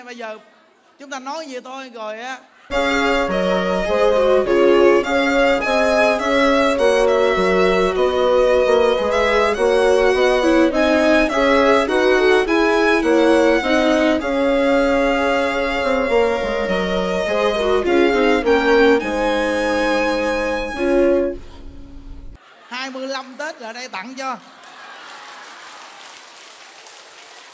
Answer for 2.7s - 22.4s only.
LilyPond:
<<
  \new Staff \with { instrumentName = "violin" } { \time 4/4 \tempo 4 = 103 f''4 dis''2 cis''4 | f''4 gis''4 e''4 fis''8 e''8~ | e''4 dis''2 e''8. fis''16~ | fis''4.~ fis''16 gis''4 e''4 fis''16~ |
fis''8. gis''4 fis''2 f''16~ | f''1 | dis''2 f''4 g''4 | gis''1 | }
  \new Staff \with { instrumentName = "horn" } { \time 4/4 cis''2 c''4 gis'4 | cis''4 dis''4 cis''2 | ais'4 b'2~ b'8. cis''16~ | cis''8. dis''8 cis''8 dis''4 cis''4 b'16~ |
b'16 a'8 gis'4 cis''4 dis''4 cis''16~ | cis''1~ | cis''4 c''8 ais'8 gis'4 ais'4 | c''2. cis''4 | }
  \new Staff \with { instrumentName = "viola" } { \time 4/4 gis'4 ais'4 gis'8 fis'8 f'4 | gis'2. fis'4~ | fis'2~ fis'8. gis'4 fis'16~ | fis'4~ fis'16 e'8 dis'4 gis'4 fis'16~ |
fis'8. e'2 dis'4 gis'16~ | gis'2. ais'4~ | ais'4 gis'8 fis'8 f'8 dis'8 cis'4 | dis'2. f'4 | }
  \new Staff \with { instrumentName = "bassoon" } { \time 4/4 cis'4 fis4 gis4 cis4 | cis'4 c'4 cis'4 ais4 | fis4 b4~ b16 ais8 gis4 ais16~ | ais8. b4 c'4 cis'4 dis'16~ |
dis'8. e'4 ais4 c'4 cis'16~ | cis'2~ cis'8 c'8 ais8 gis8 | fis4 gis4 cis'8 c'8 ais4 | gis2. cis'4 | }
>>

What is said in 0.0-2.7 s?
Bây giờ chúng ta nói gì thôi rồi á